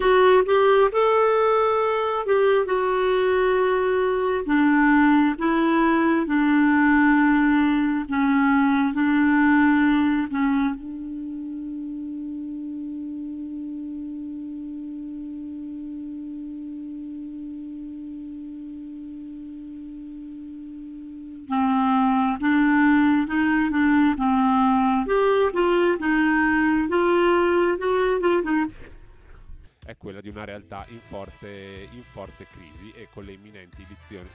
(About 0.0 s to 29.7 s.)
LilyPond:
\new Staff \with { instrumentName = "clarinet" } { \time 4/4 \tempo 4 = 67 fis'8 g'8 a'4. g'8 fis'4~ | fis'4 d'4 e'4 d'4~ | d'4 cis'4 d'4. cis'8 | d'1~ |
d'1~ | d'1 | c'4 d'4 dis'8 d'8 c'4 | g'8 f'8 dis'4 f'4 fis'8 f'16 dis'16 | }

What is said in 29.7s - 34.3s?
è quella di una realtà in forte, in forte crisi e con le imminenti elezioni,